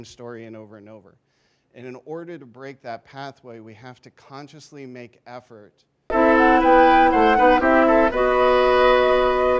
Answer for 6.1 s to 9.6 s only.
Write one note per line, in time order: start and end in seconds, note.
6.10 6.62 C4
6.10 7.36 E4
6.10 6.60 A4
6.10 6.36 E5
6.36 6.61 F#5
6.60 7.13 B3
6.60 7.10 B4
6.60 7.10 G5
7.10 7.38 A3
7.10 7.37 C5
7.10 7.60 F#5
7.36 7.60 B3
7.36 7.58 D#4
7.36 7.60 B4
7.58 8.10 C4
7.58 8.08 E4
7.58 7.85 G4
7.58 8.11 E5
7.87 8.11 A4
8.11 9.59 B3
8.11 9.59 F#4
8.11 9.59 B4
8.11 9.59 D#5